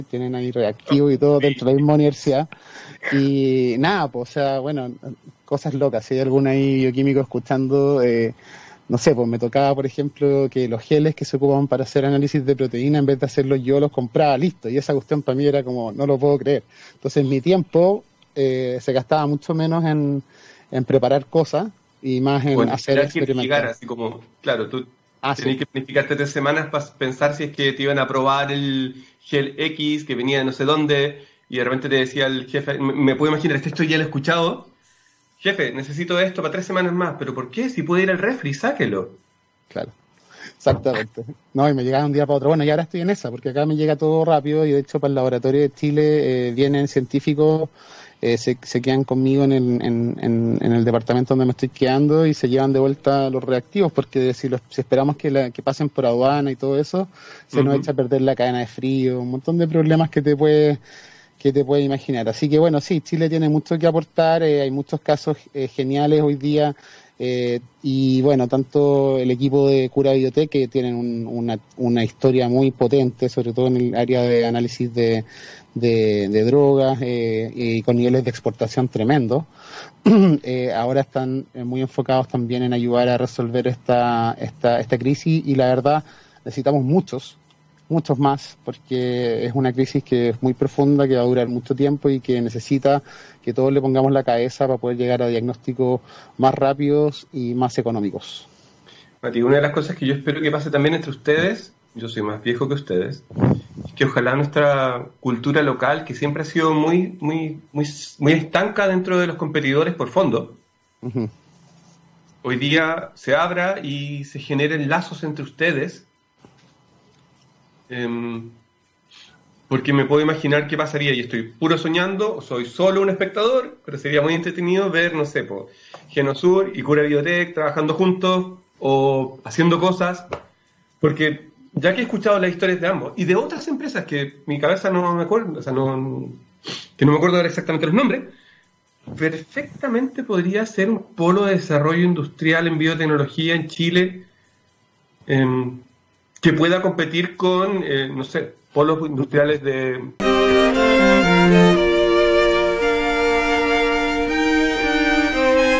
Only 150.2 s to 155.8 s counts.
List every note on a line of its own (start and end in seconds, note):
150.20 150.47 C4
150.20 151.25 C4
150.20 150.73 G4
150.20 150.71 D#5
150.52 150.74 A#3
150.74 150.98 A3
150.74 151.22 C5
150.74 151.50 F5
150.98 151.22 G3
151.22 151.73 F3
151.22 152.78 F4
151.22 151.48 A#4
151.48 151.73 A4
151.48 151.76 D#5
151.74 154.27 A#3
151.74 155.30 A#4
151.74 152.78 D5
152.80 154.30 D4
152.80 154.28 F5
154.27 154.78 D#4
154.27 155.79 D#4
154.27 155.55 G5
154.82 155.32 D4
155.32 155.79 C4
155.32 155.79 C5
155.56 155.79 G#5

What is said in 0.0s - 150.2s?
Tienen ahí reactivos y todo dentro de la misma universidad. Y nada, pues, o sea, bueno, cosas locas. Si hay algún ahí bioquímico escuchando, eh, no sé, pues me tocaba, por ejemplo, que los geles que se ocupaban para hacer análisis de proteína, en vez de hacerlos yo, los compraba listo. Y esa cuestión para mí era como, no lo puedo creer. Entonces, mi tiempo eh, se gastaba mucho menos en, en, preparar cosas y más en hacer experimentos. Así como, claro, tú ah, tenías que planificarte tres semanas para pensar si es que te iban a probar el gel X que venía de no sé dónde y de repente te decía el jefe, me, puedo imaginar, este esto ya lo he escuchado, jefe, necesito esto para tres semanas más, pero ¿por qué? Si puede ir al refri, sáquelo. Claro. Exactamente. No, y me llegaba un día para otro. Bueno, y ahora estoy en esa, porque acá me llega todo rápido y de hecho para el laboratorio de Chile eh, vienen científicos eh, se, se, quedan conmigo en el, en, en, el departamento donde me estoy quedando y se llevan de vuelta los reactivos, porque si, los, si esperamos que, la, que pasen por aduana y todo eso, se nos echa a perder la cadena de frío, un montón de problemas que te puede que te puedes imaginar. Así que bueno, sí, Chile tiene mucho que aportar, eh, hay muchos casos eh, geniales hoy día eh, y bueno, tanto el equipo de Cura Biotech que tienen una, una historia muy potente, sobre todo en el área de análisis de, de, drogas eh, y con niveles de exportación tremendos. Eh, ahora están eh, muy enfocados también en ayudar a resolver esta, esta, esta crisis y la verdad necesitamos muchos, muchos más, porque es una crisis que es muy profunda, que va a durar mucho tiempo y que necesita que todos le pongamos la cabeza para poder llegar a diagnósticos más rápidos y más económicos. Mati, una de las cosas que yo espero que pase también entre ustedes yo soy más viejo que ustedes, que ojalá nuestra cultura local, que siempre ha sido muy, muy, muy, muy estanca dentro de los competidores por fondo, hoy día se abra y se generen lazos entre ustedes. Em, porque me puedo imaginar qué pasaría, y estoy puro soñando, soy solo un espectador, pero sería muy entretenido ver, no sé, por Genosur y Cura Biotech trabajando juntos o haciendo cosas, porque ya que he escuchado las historias de ambos y de otras empresas que mi cabeza no me acuerdo, o sea, no, que no me acuerdo exactamente los nombres, perfectamente podría ser un polo de desarrollo industrial en biotecnología en Chile em, que pueda competir con, eh, no sé, polos industriales de